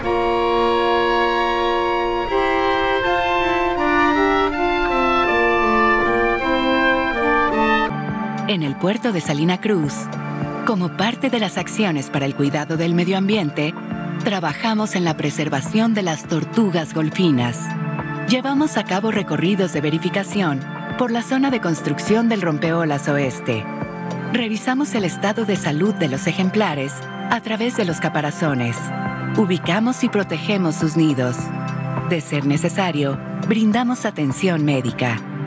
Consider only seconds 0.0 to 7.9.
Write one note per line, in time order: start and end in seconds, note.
0.00 2.26 A#3
0.00 2.25 F4
0.00 2.28 C#5
0.00 3.02 A#5
2.26 3.02 E4
2.26 3.01 G4
2.26 3.78 C5
3.01 4.12 F4
3.01 3.40 F4
3.01 3.76 A5
3.40 3.76 E4
3.76 4.87 D4
3.76 4.14 D5
3.76 4.51 A#5
4.12 4.50 G4
4.12 4.50 E5
4.50 6.39 F4
4.50 4.88 F5
4.50 6.02 A5
4.87 5.25 C4
4.87 5.26 E5
5.26 5.62 A#3
5.26 6.39 D5
5.62 5.99 A3
6.04 6.39 A#3
6.04 7.50 G5
6.39 7.12 C4
6.39 7.14 E4
6.39 7.14 C5
7.12 7.49 A#3
7.12 7.52 D5
7.18 7.90 D4
7.50 7.89 A3
7.50 7.89 D#5
7.50 7.88 A5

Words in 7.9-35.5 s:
En el puerto de Salina Cruz, como parte de las acciones para el cuidado del medio ambiente, trabajamos en la preservación de las tortugas golfinas. Llevamos a cabo recorridos de verificación por la zona de construcción del rompeolas oeste. Revisamos el estado de salud de los ejemplares a través de los caparazones. Ubicamos y protegemos sus nidos. De ser necesario, brindamos atención médica.